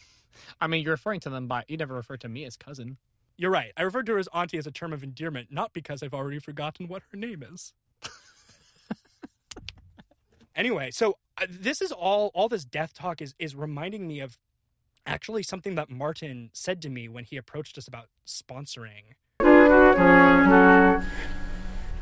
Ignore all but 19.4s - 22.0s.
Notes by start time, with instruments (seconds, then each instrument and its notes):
19.40 bassoon D4, clarinet F4, oboe G#4, flute B4
19.69 clarinet F#4, oboe F#4
19.92 bassoon F3, clarinet C#4, oboe G#4, flute C#5
20.44 bassoon F#3, oboe F#4, flute A4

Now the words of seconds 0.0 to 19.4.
I mean, you're referring to them by. You never referred to me as cousin. You're right. I referred to her as auntie as a term of endearment, not because I've already forgotten what her name is. anyway, so this is all all this death talk is is reminding me of actually something that Martin said to me when he approached us about sponsoring